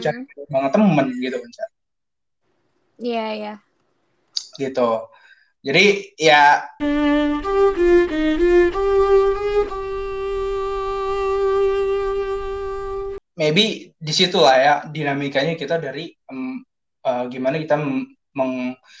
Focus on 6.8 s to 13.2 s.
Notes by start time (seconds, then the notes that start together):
6.80 D4
7.43 G4
7.76 F4
8.09 D#4
8.38 F4
8.73 G4
9.35 G#4
9.69 G4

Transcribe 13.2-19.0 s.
maybe di situ lah ya dinamikanya kita dari em, eh, gimana kita meng